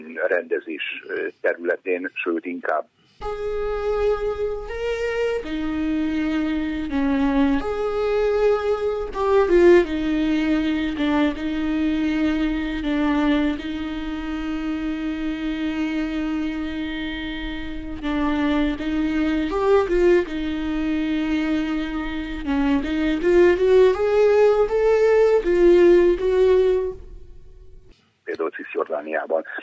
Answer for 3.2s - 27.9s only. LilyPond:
\new Staff \with { instrumentName = "viola" } { \time 4/4 \tempo 4 = 81 gis'2 ais'4 dis'4~ | dis'4 cis'4 gis'2 | g'8 f'8 dis'4. d'8 dis'4~ | dis'4 d'4 dis'2~ |
dis'1 | d'4 dis'4 g'8 f'8 dis'4~ | dis'2 cis'8 dis'8 f'8 fis'8 | gis'4 a'4 f'4 fis'4 | }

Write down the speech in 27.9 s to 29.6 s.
például Cisjordániában